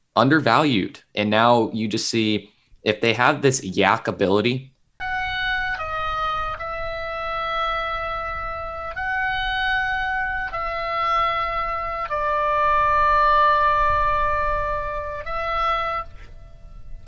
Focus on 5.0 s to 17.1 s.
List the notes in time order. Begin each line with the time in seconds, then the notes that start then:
5.00 F#5
5.78 D#5
6.59 E5
8.95 F#5
10.52 E5
12.09 D5
15.25 E5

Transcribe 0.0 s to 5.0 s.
undervalued. And now you just see if they have this YAC ability